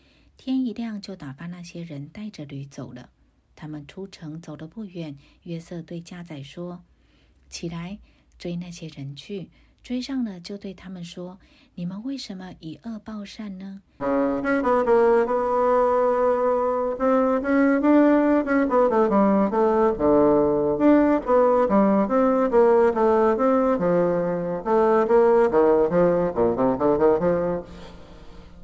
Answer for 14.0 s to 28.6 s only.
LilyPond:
\new Staff \with { instrumentName = "bassoon" } { \time 4/4 \tempo 4 = 141 cis4 cis'8 b8 ais4 b4~ | b2. c'4 | cis'4 d'4. cis'8 b8 a8 | g4 a4 d2 |
d'4 b4 g4 c'4 | ais4 a4 c'4 f4~ | f4 a4 ais4 dis4 | f4 ais,8 c8 d8 dis8 f4 | }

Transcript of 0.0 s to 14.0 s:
天一亮，就打发那些人带着驴走了。他们出城走了不远，约瑟对家宰说：“起来，追那些人去。追上了，就对他们说：你们为什么以恶报善呢？